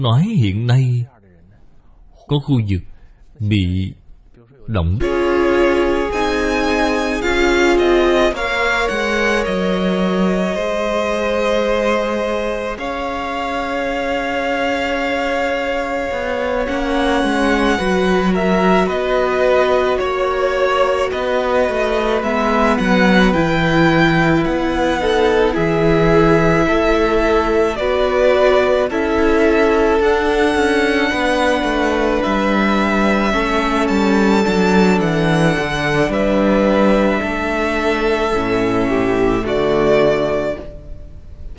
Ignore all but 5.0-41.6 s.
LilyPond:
<<
  \new Staff \with { instrumentName = "violin" } { \time 4/4 \tempo 4 = 54 cis''4 gis''4 f''8 dis''8 f''8 fis''8 | dis''2. f''4~ | f''2~ f''8 fis''4. | e''8 dis''4 cis''4 dis''4 e''8 |
fis''8 g''4 fis''4 e''4.~ | e''8 d''4 e''4 fis''4.~ | fis''8 e''4. a''4 fis''4 | e''2. d''4 | }
  \new Staff \with { instrumentName = "violin" } { \time 4/4 gis'2. cis''4~ | cis''4 c''2 cis''4~ | cis''2.~ cis''8 b'8 | ais'8 b'4 cis''4 b'4.~ |
b'2 a'8 gis'4 a'8~ | a'8 b'4 a'2 b'8~ | b'4. a'2~ a'8 | b'4 a'4. g'8 fis'4 | }
  \new Staff \with { instrumentName = "viola" } { \time 4/4 f'4 dis'4 f'4 ais'4~ | ais'4 gis'2.~ | gis'2~ gis'8 cis'4 fis'8~ | fis'2.~ fis'8 b8~ |
b8 e'4. dis'8 e'4.~ | e'8 fis'4 e'4 d'4.~ | d'4. cis'4 d'4.~ | d'2 cis'4 a4 | }
  \new Staff \with { instrumentName = "cello" } { \time 4/4 cis'4 c'4 cis'8 c'8 ais8 gis8 | fis4 gis2 cis'4~ | cis'2 b8 ais8 gis8 fis8~ | fis8 b4 ais4 b8 a8 gis8 |
fis8 e4 b4 e4 a8~ | a8 b4 cis'4 d'8 cis'8 b8 | a8 g4 a8 g8 fis8 e8 d8 | g4 a4 a,4 d4 | }
>>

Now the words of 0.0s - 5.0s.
nói hiện nay, Có khu vực bị động